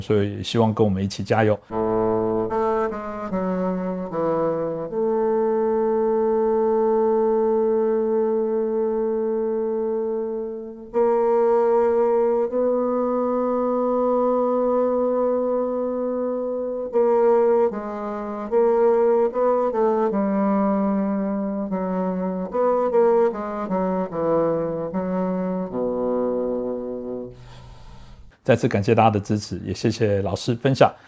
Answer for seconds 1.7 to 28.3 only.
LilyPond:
\new Staff \with { instrumentName = "bassoon" } { \time 4/4 \tempo 4 = 75 a,4 a8 gis8 fis4 e4 | a1~ | a2.~ a8 ais8~ | ais4. b2~ b8~ |
b2. ais4 | gis4 ais4 b8 a8 g4~ | g4 fis4 b8 ais8 gis8 fis8 | e4 fis4 b,2 | }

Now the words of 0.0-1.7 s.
所以也希望跟我们一起加油。